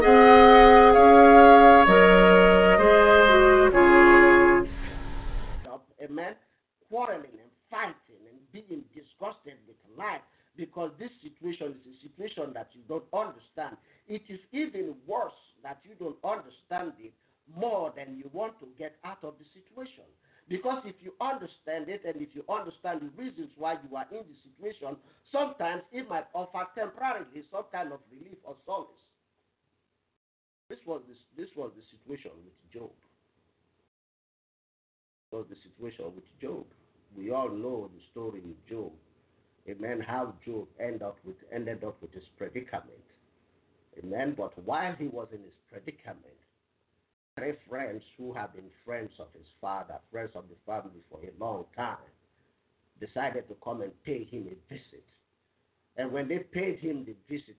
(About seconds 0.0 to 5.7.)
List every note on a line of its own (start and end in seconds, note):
0.00 0.96 C4
0.00 1.85 G#4
0.00 0.93 D#5
0.00 0.93 F#5
0.93 1.87 C#4
0.93 2.78 C#5
0.93 1.85 F5
1.86 2.77 F#3
1.86 2.78 A#4
1.86 3.70 D#5
2.77 3.70 G#3
2.77 3.24 G#4
2.77 3.70 C5
3.28 3.72 F#4
3.71 4.64 C#3
3.71 4.64 F4
3.71 4.65 G#4
3.71 4.64 C#5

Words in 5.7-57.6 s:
up, amen, quarreling and fighting and being disgusted with life because this situation is a situation that you don't understand. It is even worse that you don't understand it more than you want to get out of the situation. Because if you understand it and if you understand the reasons why you are in the situation, sometimes it might offer temporarily some kind of relief or solace. This was this, this was the situation with Job. This was the situation with Job. We all know the story of Job. Amen. How Job ended up with ended up with his predicament. Amen. But while he was in his predicament, three friends who have been friends of his father, friends of the family for a long time, decided to come and pay him a visit. And when they paid him the visit